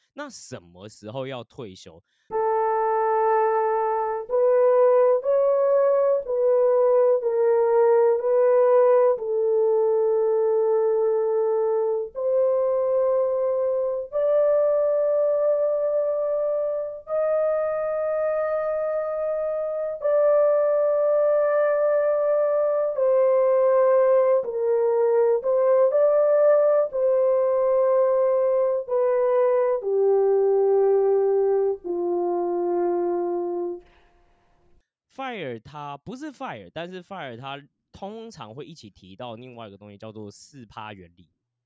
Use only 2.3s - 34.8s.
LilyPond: \new Staff \with { instrumentName = "horn" } { \time 4/4 \tempo 4 = 61 a'2 b'4 cis''4 | b'4 ais'4 b'4 a'4~ | a'2 c''2 | d''2. dis''4~ |
dis''2 d''2~ | d''4 c''4. ais'4 c''8 | d''4 c''2 b'4 | g'2 f'2 | }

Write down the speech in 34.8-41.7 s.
？Fire 它不是 Fire，但是 Fire 它 通常会一起提到另外一个东西叫做四趴原理。